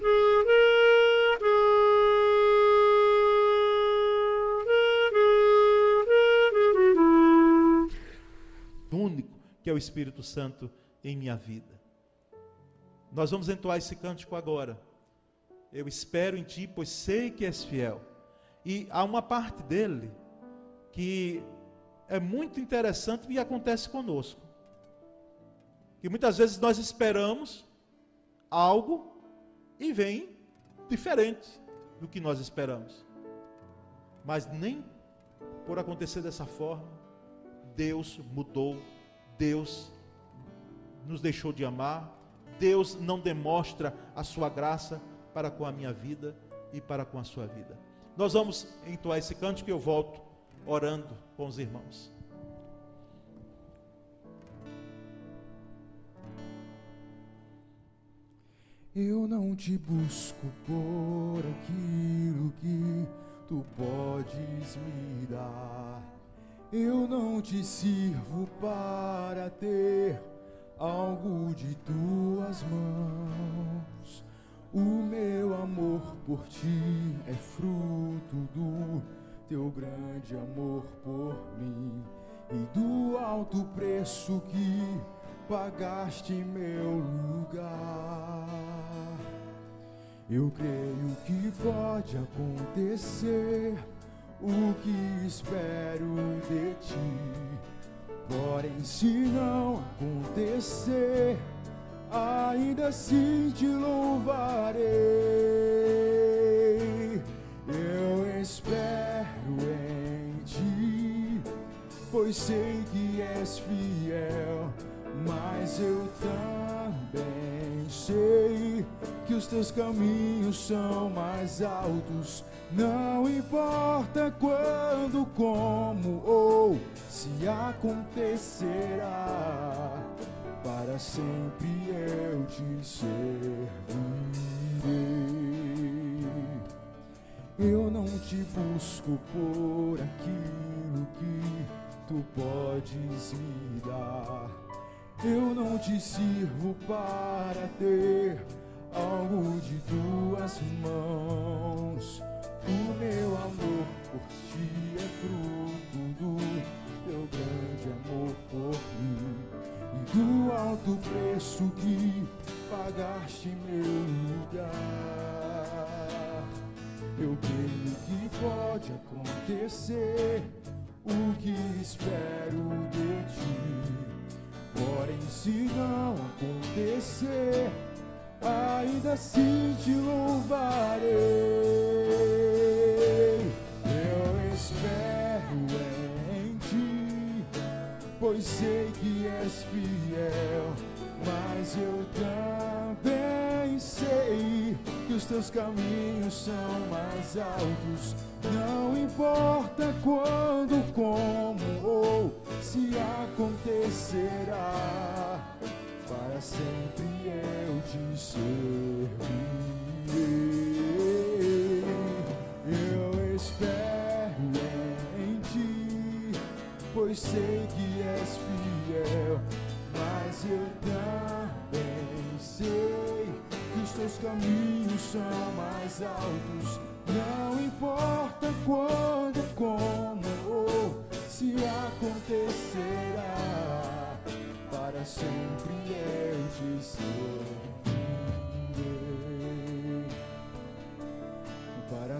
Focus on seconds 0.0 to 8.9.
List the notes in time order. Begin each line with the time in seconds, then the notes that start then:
0.00 G#4
0.44 A#4
1.40 G#4
4.65 A#4
5.11 G#4
6.06 A#4
6.52 G#4
6.73 F#4
6.94 E4